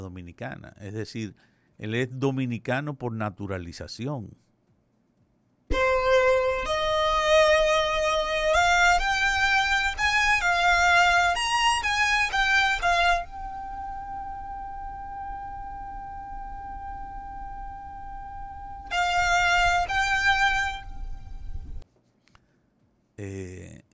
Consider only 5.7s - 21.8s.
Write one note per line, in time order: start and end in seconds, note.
5.72 6.65 C5
6.65 8.53 D#5
8.53 8.99 F5
8.99 9.93 G5
9.98 10.41 G#5
10.41 11.35 F5
11.35 11.82 A#5
11.82 12.30 G#5
12.32 12.79 G5
12.82 13.25 F5
13.25 18.91 G5
18.91 19.85 F5
19.88 20.82 G5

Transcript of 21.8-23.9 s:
Eh,